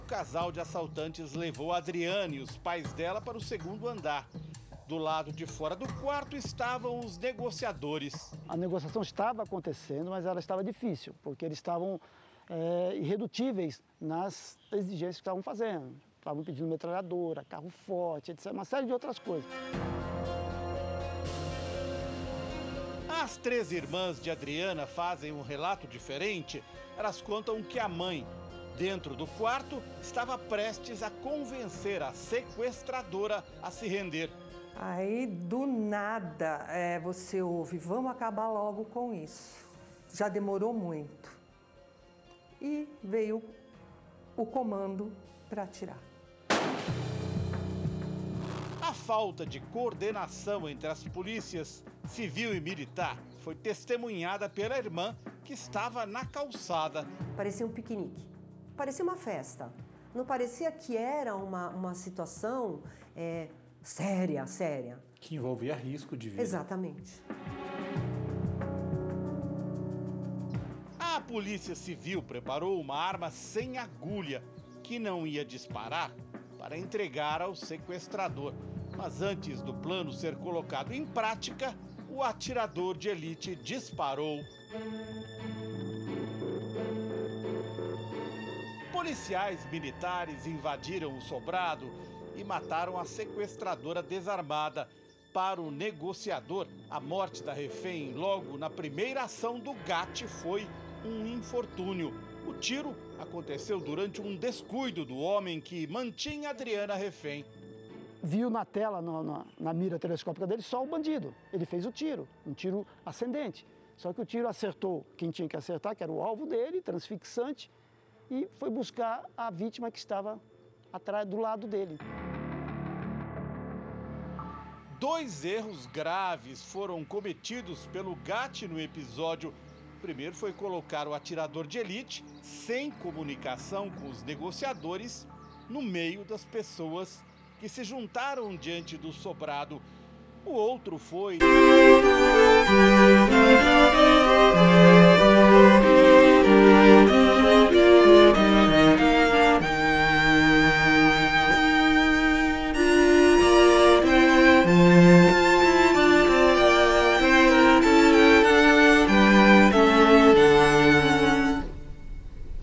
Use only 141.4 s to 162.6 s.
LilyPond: <<
  \new Staff \with { instrumentName = "violin" } { \time 4/4 \tempo 4 = 95 c''4 g''2 f''4 | dis''4 d''4. c''4. | ais'4 dis''4 d''4 dis''4 | f''4 g''2.~ |
g''2 ais''2 | g''4 a''2. | g''2 a''8 g''8 fis''4 | g''4 e''4 fis''2 | }
  \new Staff \with { instrumentName = "violin" } { \time 4/4 g'4. a'8 b'4 c''8 d''8~ | d''8 c''4. b'4 g'4~ | g'4. gis'8 ais'2~ | ais'1~ |
ais'2. d''4 | c''2. d''4~ | d''4 c''8 ais'8 a'2 | b'4 a'2. | }
  \new Staff \with { instrumentName = "viola" } { \time 4/4 e'4 d'4 g'4 c'8 d'8 | dis'8 g'8 gis'4 g'4 dis'4 | d'4 c'4 f'4 dis'4~ | dis'8 d'8 dis'2.~ |
dis'2 f'2 | e'4 f'2.~ | f'4 e'2 d'4~ | d'4 cis'4 d'4 cis'4 | }
  \new Staff \with { instrumentName = "cello" } { \time 4/4 c'4 b4 g4 a8 b8 | c'4 f4 g4 c'4 | g4 c'4 ais8 gis8 g8 dis8 | ais4 dis2. |
dis'2 d'4 ais4 | c'4 f4 f'8 e'8 d'8 c'8 | ais4 c'4 cis'4 d'4 | g4 a4 d2 | }
>>